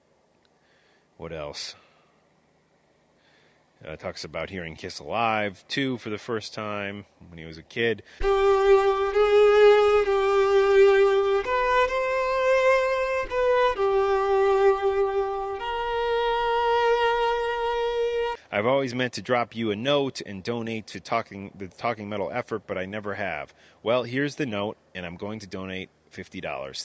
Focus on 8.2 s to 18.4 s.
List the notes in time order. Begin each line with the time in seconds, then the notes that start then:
8.22 G4
9.13 G#4
10.05 G4
11.44 B4
11.88 C5
13.30 B4
13.75 G4
15.58 A#4